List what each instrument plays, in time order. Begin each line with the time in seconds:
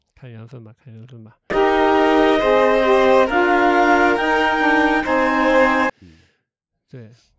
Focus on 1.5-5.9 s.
1.50 cello D#4, saxophone G4, violin A#4, clarinet D#5
2.38 cello C4, saxophone G#4, violin C5
2.81 saxophone G4
3.26 cello D4, saxophone F4, violin A#4, clarinet F5
4.16 cello D#4, saxophone D#4, clarinet G5
4.58 saxophone D4
5.01 cello C4, saxophone D#4, violin C5, clarinet G#5